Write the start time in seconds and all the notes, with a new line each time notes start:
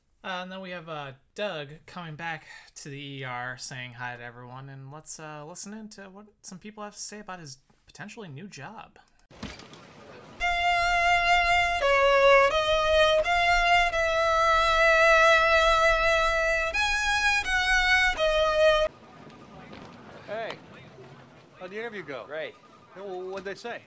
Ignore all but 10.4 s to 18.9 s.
10.40 F5
11.81 C#5
12.50 D#5
13.24 F5
13.92 E5
16.73 G#5
17.44 F#5
18.17 D#5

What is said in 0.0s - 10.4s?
Uh, and then we have uh, Doug coming back to the ER saying hi to everyone, and let's uh, listen in to what some people have to say about his potentially new job.